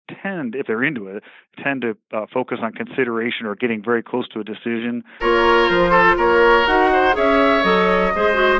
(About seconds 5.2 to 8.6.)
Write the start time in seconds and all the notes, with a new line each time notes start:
5.20 A#3 F4 A#4 C#5
5.69 F3 C5
5.90 A4
6.17 A#3 A#4 C#5
6.66 D#4 F#4 F#5
6.93 C5
7.12 C#4 G#4 C#5 E5
7.63 F#3 A4 D#5
8.15 G#3 G#4 C5
8.33 F#4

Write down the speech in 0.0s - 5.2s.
tend if they're into it tend to uh, focus on consideration or getting very close to a decision.